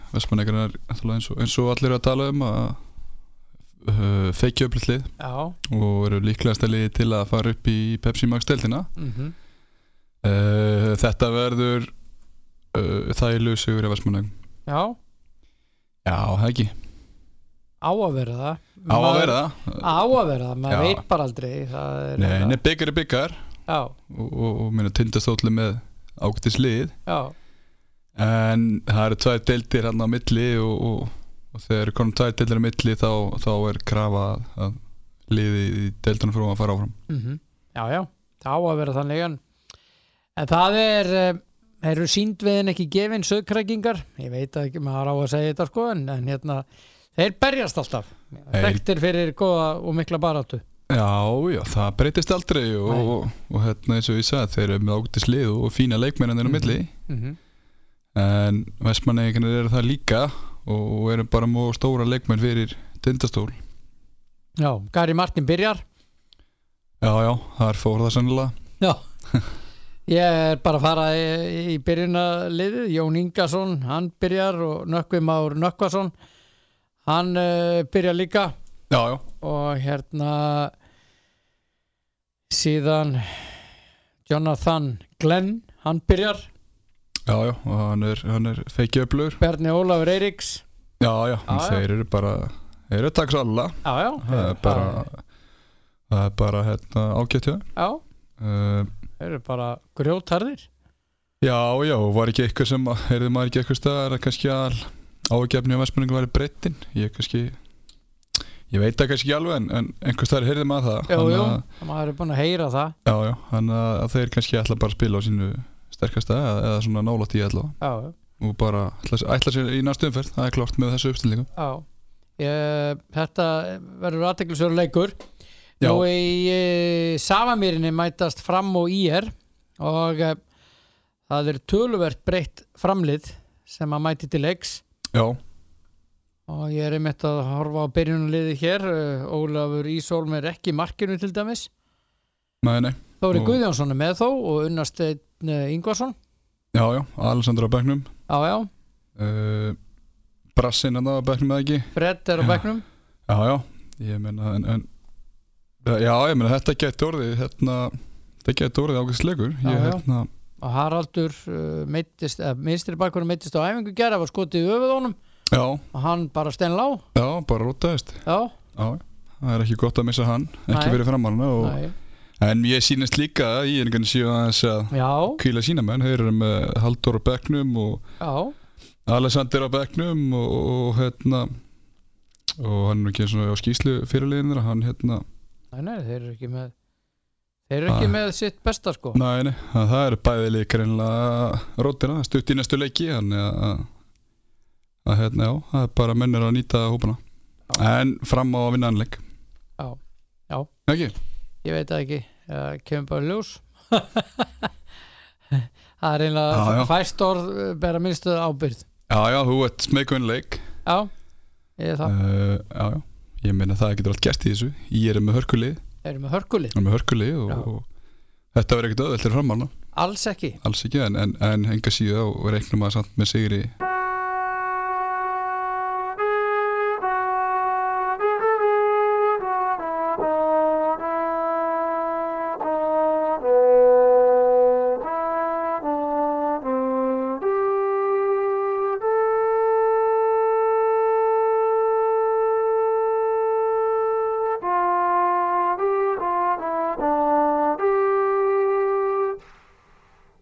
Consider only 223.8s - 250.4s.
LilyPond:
\new Staff \with { instrumentName = "trombone" } { \time 4/4 \tempo 4 = 75 fis'2. gis'4 | fis'4. gis'16 a'16 gis'4 fis'8 e'8 | dis'4 e'2 dis'4 | b2 e'4 d'4 |
c'4 g'2 a'4~ | a'1~ | a'2 f'4. g'8 | f'8 e'8 d'4 g'2 | }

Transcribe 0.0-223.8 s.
Vestmanneikar er eins og, eins og allir að tala um að uh, feikja upp lið Já, og eru líklegast að liði til að fara upp í Pepsi Max deltina mm uh, Þetta verður þægilegu sigur í Vestmanneik já Já, það ekki. Á að vera það. Á að vera það. Á að vera það, maður veit bara aldrei Nei, nei, byggar er byggar og, og, og minna tindastóli með ágætis lið já, en það eru tvær deildir hann á milli og, og, þegar konum tvær deildir á milli þá, þá er krafa að, liði í deildunum fyrir að fara áfram. Mm já, já. Það á að vera þannig en, en það er eh, eru síndviðin ekki gefin sögkrækingar ég veit að maður á að segja þetta sko en, en hérna, þeir berjast alltaf. Þekktir fyrir góða og mikla baráttu. Já, já, það breytist aldrei og, og, og hérna eins og ég sagði þeir eru með ágætis lið og fína leikmennir á milli. Mm -hmm. en vestmanneginir eru það líka og eru bara mjög stóra leikmenn fyrir tindastól. Já, Gary Martin byrjar. Já, já, það er fór það sannilega já ég er bara að fara í, í byrjunaliðið Jón Ingason, hann byrjar og Nökkvi Már Nökkvason hann uh, byrjar líka. Já, já, og hérna síðan Jonathan Glenn hann byrjar, já, já og hann er, hann er feikið öflur Berni Ólafur Eiríks. Já, já, Já, já. þeir eru bara þeir eru takks alla já, já, það er bara það er bara hérna, ágætt hjá þeim. já, uh, þeir eru bara grjótarðir Já, já, var ekki eitthvað sem heyrði maður ekki eitthvað staðar að kannski að ágefni á vestmenningu væri breyttin ég kannski ég veit það kannski ekki alveg en, en einhver staðar heyrði maður það. Jú, jú, að- maður er búin að heyra það. Já, já, þannig að, þeir kannski ætla bara að spila á sínu sterkasta eða, svona nálátt í allavega. Já, já. Og bara ætla, ætla sér í næstu umferð það er klart með þessu uppstillingu Já, ég, þetta verður aðteklisverður leikur. Nú í e, Savamýrinni mætast fram og ír og e, það er töluvert breytt framlið sem að mæti til leiks Já, og ég er einmitt að horfa á byrjunarliði hér e, Ólafur Ísólm er ekki í markinu til dæmis. Nei, nei. Þóri Og- Guðjónsson er með þó og Unnasteinn Ingvarsson. Já, já, Alessandra á bekknum. Já, já, uh, Brassin að það á bekknum eða ekki? Fred er á Já. bekknum. Já, já, ég meina en, en, Já, ég meina þetta geti orðið hérna, þetta geti orðið já. hérna, og Haraldur uh, meittist, eða minnstri bakkurinn meittist á æfingu gera, var skotið í öfuð honum. Já, og hann bara steinlá. Já, bara Já, það er ekki gott að missa hann ekki Nei. fyrir framanna og, En ég sýnist líka í einhvern séu aðeins að kvíla sína menn. Þeir eru með Halldór á bekknum og já. Alexander á bekknum og, og hérna og hann er ekki eins og skýslu fyrirliðinir hann hérna, Nei, nei, þeir eru ekki með þeir eru ekki Ah. með sitt besta sko. Nei, nei að það eru bæði líka reynilega rótina, stutt í næstu leiki þannig að, að hérna, já, það er bara mennir að nýta hópana en fram á að vinna annleik Já, já. ekki, Ég veit það ekki, kemur bara ljós. Það er einlega fæst orð uh, bera minnstu ábyrð já, já, þú ert smekun leik. Já, ég er það. Uh, já, já, ég meina það getur allt gæst í þessu. Ég er með hörkulið, Þeir eru með hörkulið, ég er með hörkulið og, Já. og þetta verður ekkert öðvöld til framanna alls ekki. Alls ekki, en, en, en enga síða og reiknum að samt með sigri